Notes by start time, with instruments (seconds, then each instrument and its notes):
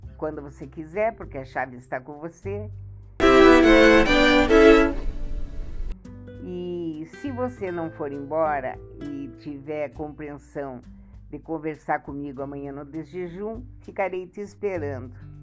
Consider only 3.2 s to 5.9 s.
3.20 cello C4, viola E4, violin G4 E5
3.43 cello B3
3.62 cello A3, violin C5 F#5
4.04 cello B3, viola D4, violin D5 G5
4.47 cello C#4, viola E4, violin A4 E5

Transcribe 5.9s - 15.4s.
E se você não for embora e tiver compreensão de conversar comigo amanhã no desjejum, ficarei te esperando